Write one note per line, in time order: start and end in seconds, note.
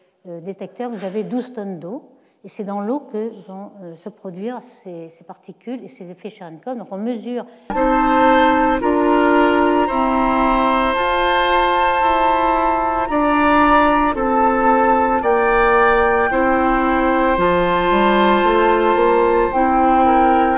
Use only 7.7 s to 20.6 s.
7.70 8.80 C4
7.70 8.80 D#4
7.70 8.80 C5
7.70 8.77 A5
8.80 9.88 D4
8.80 9.87 F4
8.80 9.86 A#4
8.80 10.94 A#5
9.86 10.95 C4
9.86 10.95 E4
9.86 13.08 C5
10.94 16.30 F4
10.94 12.01 F4
10.94 13.06 A5
12.01 13.08 E4
13.06 14.14 D4
13.06 14.15 D5
13.06 14.13 A#5
14.14 15.21 C4
14.14 15.22 A4
14.14 15.23 A5
15.22 16.29 A#3
15.22 16.29 D5
15.22 17.37 G5
16.30 17.37 C4
16.30 17.37 E4
16.30 20.05 C5
17.37 17.90 F3
17.37 19.51 F4
17.37 19.52 A5
17.90 18.43 G3
18.43 18.95 A3
18.95 19.48 A#3
19.52 20.57 C4
19.52 20.57 E4
19.52 20.57 G5
20.05 20.57 A#4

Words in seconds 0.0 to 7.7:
détecteur, vous avez 12 tonnes d'eau, et c'est dans l'eau que vont euh, se produire ces, particules et ces effets Cherenkov. Donc on mesure